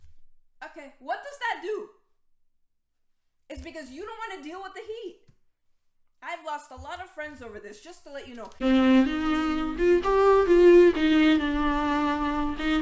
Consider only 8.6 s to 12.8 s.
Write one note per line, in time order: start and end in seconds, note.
8.61 9.05 C4
9.05 9.76 D#4
9.78 10.01 F4
10.03 10.46 G4
10.46 10.93 F4
10.95 11.38 D#4
11.38 12.55 D4
12.58 12.82 D#4